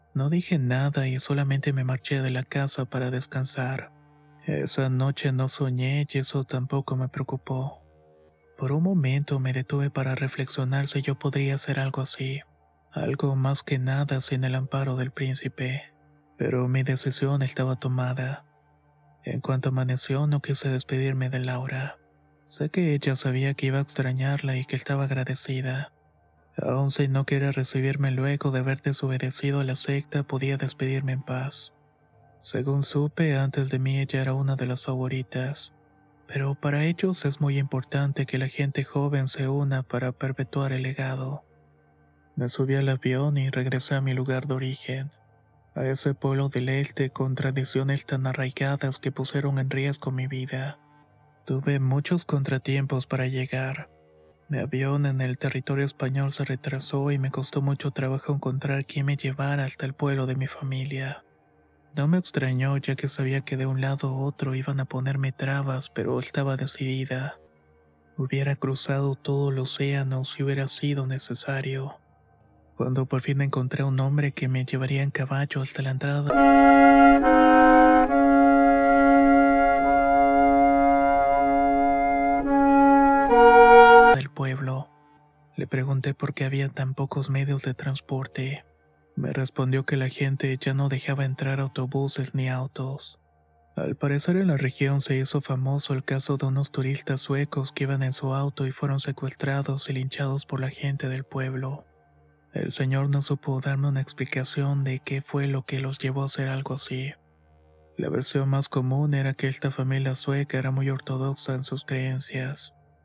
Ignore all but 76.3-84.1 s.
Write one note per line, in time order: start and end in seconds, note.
76.30 77.19 C#4
76.30 77.21 C#4
76.30 83.26 G#4
76.30 77.18 F5
77.19 78.07 C4
77.19 78.04 D#4
77.19 78.06 F#5
78.04 84.13 C#4
78.04 79.81 C#4
78.04 82.43 F5
79.82 82.43 C#3
82.43 83.28 C#4
82.43 83.29 G#5
83.28 84.14 A#3
83.28 84.14 A#4
83.28 84.14 F#5